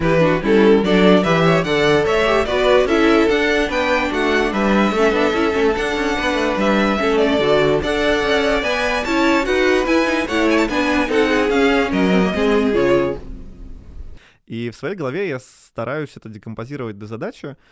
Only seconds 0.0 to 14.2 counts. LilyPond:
<<
  \new Staff \with { instrumentName = "violin" } { \time 4/4 \tempo 4 = 146 b'4 a'4 d''4 e''4 | fis''4 e''4 d''4 e''4 | fis''4 g''4 fis''4 e''4~ | e''2 fis''2 |
e''4. d''4. fis''4~ | fis''4 gis''4 a''4 fis''4 | gis''4 fis''8 gis''16 a''16 gis''4 fis''4 | f''4 dis''2 cis''4 | }
  \new Staff \with { instrumentName = "violin" } { \time 4/4 g'8 fis'8 e'4 a'4 b'8 cis''8 | d''4 cis''4 b'4 a'4~ | a'4 b'4 fis'4 b'4 | a'2. b'4~ |
b'4 a'2 d''4~ | d''2 cis''4 b'4~ | b'4 cis''4 b'4 a'8 gis'8~ | gis'4 ais'4 gis'2 | }
  \new Staff \with { instrumentName = "viola" } { \time 4/4 e'8 d'8 cis'4 d'4 g'4 | a'4. g'8 fis'4 e'4 | d'1 | cis'8 d'8 e'8 cis'8 d'2~ |
d'4 cis'4 fis'4 a'4~ | a'4 b'4 e'4 fis'4 | e'8 dis'8 e'4 d'4 dis'4 | cis'4. c'16 ais16 c'4 f'4 | }
  \new Staff \with { instrumentName = "cello" } { \time 4/4 e4 g4 fis4 e4 | d4 a4 b4 cis'4 | d'4 b4 a4 g4 | a8 b8 cis'8 a8 d'8 cis'8 b8 a8 |
g4 a4 d4 d'4 | cis'4 b4 cis'4 dis'4 | e'4 a4 b4 c'4 | cis'4 fis4 gis4 cis4 | }
>>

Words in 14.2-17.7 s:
И в своей голове я стараюсь это декомпозировать до задачи.